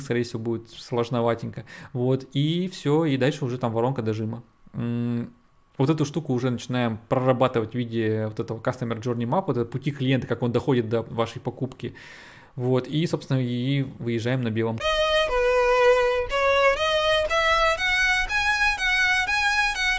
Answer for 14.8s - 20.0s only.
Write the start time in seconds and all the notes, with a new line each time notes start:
14.80 D#5
15.28 B4
16.30 C#5
16.76 D#5
17.29 E5
17.77 F#5
18.29 G#5
18.77 F#5
19.27 G#5
19.74 F#5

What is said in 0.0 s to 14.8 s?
скорее всего, будет сложноватенько. Вот, и все, и дальше уже там воронка дожима. Вот эту штуку уже начинаем прорабатывать в виде вот этого Customer Journey Map, вот это пути клиента, как он доходит до вашей покупки. Вот, и, собственно, и выезжаем на белом